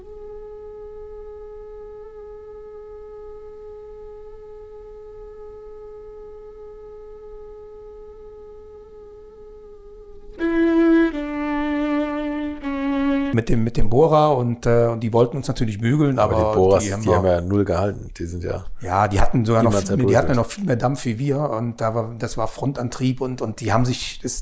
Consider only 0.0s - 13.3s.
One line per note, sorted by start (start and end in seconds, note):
0.00 10.37 G#4
10.39 11.12 E4
11.12 12.60 D4
12.62 13.33 C#4